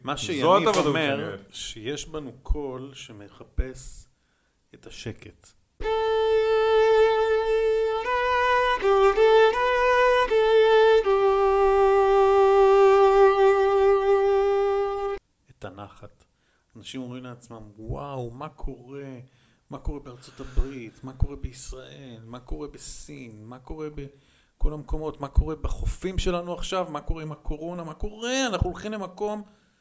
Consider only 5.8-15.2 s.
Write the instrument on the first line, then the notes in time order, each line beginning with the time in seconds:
violin
5.83 A4
8.04 B4
8.82 G4
9.15 A4
9.53 B4
10.29 A4
11.04 G4